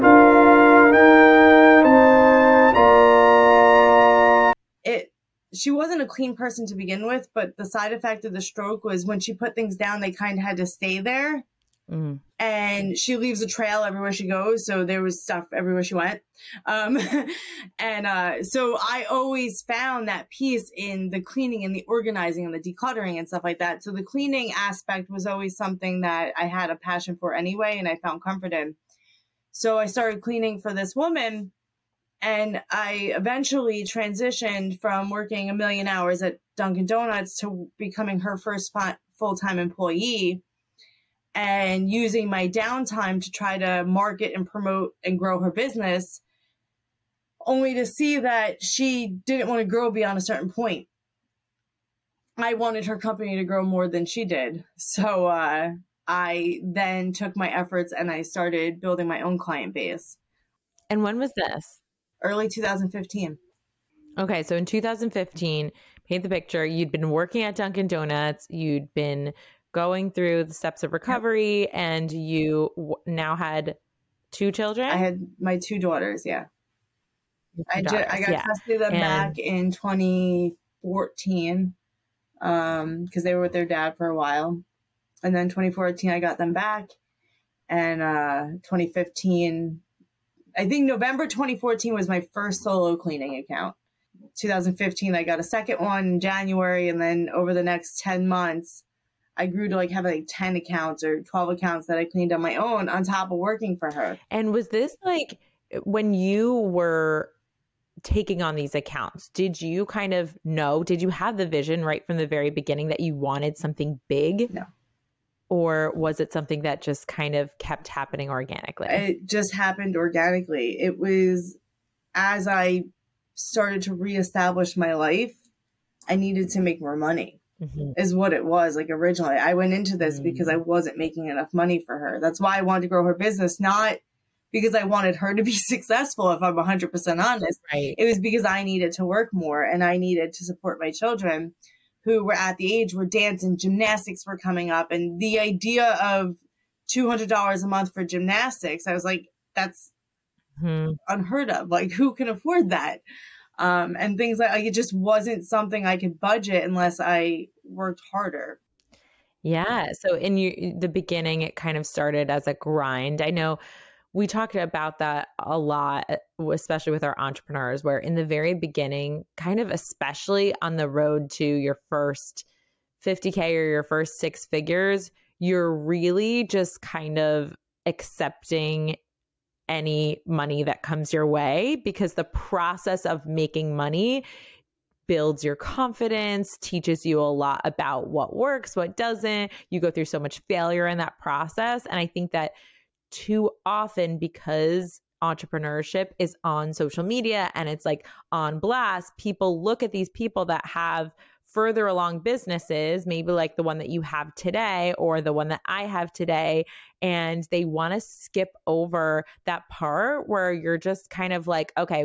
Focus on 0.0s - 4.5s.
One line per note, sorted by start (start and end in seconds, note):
0.00 0.93 D4
0.00 0.90 F4
0.00 1.81 A#4
0.00 0.92 F5
0.90 2.72 D#4
0.90 1.84 D#4
0.90 1.83 G5
1.81 2.75 C4
1.81 2.72 C5
1.81 2.74 A5
2.74 4.53 A#3
2.74 4.53 F4
2.74 4.53 D5
2.74 4.53 A#5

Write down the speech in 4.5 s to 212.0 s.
it she wasn't a clean person to begin with, but the side effect of the stroke was when she put things down, they kind of had to stay there. Mm. And she leaves a trail everywhere she goes. So there was stuff everywhere she went. Um, and uh, so I always found that peace in the cleaning and the organizing and the decluttering and stuff like that. So the cleaning aspect was always something that I had a passion for anyway, and I found comfort in. So I started cleaning for this woman. And I eventually transitioned from working a million hours at Dunkin' Donuts to becoming her first full time employee and using my downtime to try to market and promote and grow her business, only to see that she didn't want to grow beyond a certain point. I wanted her company to grow more than she did. So uh, I then took my efforts and I started building my own client base. And when was this? Early 2015. Okay, so in 2015, paint the picture. You'd been working at Dunkin' Donuts. You'd been going through the steps of recovery and you w- now had two children i had my two daughters yeah I, daughters, ju- I got yeah. custody of them and- back in 2014 um because they were with their dad for a while and then 2014 i got them back and uh 2015 i think november 2014 was my first solo cleaning account 2015 i got a second one in january and then over the next 10 months I grew to like have like 10 accounts or 12 accounts that I cleaned on my own on top of working for her. And was this like when you were taking on these accounts, did you kind of know, did you have the vision right from the very beginning that you wanted something big? No. Or was it something that just kind of kept happening organically? It just happened organically. It was as I started to reestablish my life, I needed to make more money mm-hmm. is what it was like originally. I went into this mm-hmm. because I wasn't making enough money for her. That's why I wanted to grow her business, not because I wanted her to be successful, if I'm 100% honest. Right. It was because I needed to work more and I needed to support my children who were at the age where dance and gymnastics were coming up. And the idea of $200 a month for gymnastics, I was like, that's mm-hmm. unheard of. Like, who can afford that? um, and things like, like it just wasn't something I could budget unless I worked harder. Yeah. So in you, the beginning, it kind of started as a grind. I know we talked about that a lot, eh, especially with our entrepreneurs, where in the very beginning, kind of especially on the road to your first 50K or your first six figures, you're really just kind of accepting any money that comes your way because the process of making money builds your confidence, teaches you a lot about what works, what doesn't. You go through so much failure in that process. And I think that too often, because entrepreneurship is on social media and it's like on blast, people look at these people that have further along businesses, maybe like the one that you have today or the one that I have today, and they want to skip over that part where you're just kind of like, okay,